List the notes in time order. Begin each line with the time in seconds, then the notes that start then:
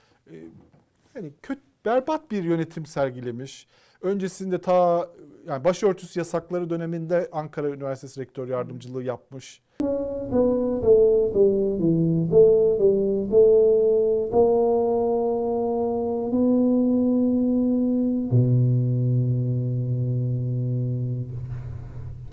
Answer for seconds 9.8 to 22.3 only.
9.80 C#4
10.31 B3
10.82 A3
11.34 G3
11.79 E3
12.31 A3
12.78 G3
13.30 A3
14.32 A#3
16.31 B3
18.30 B2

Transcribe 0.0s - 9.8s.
e, yani kötü berbat bir yönetim sergilemiş. Öncesinde ta yani başörtüsü yasakları döneminde Ankara Üniversitesi rektör yardımcılığı yapmış.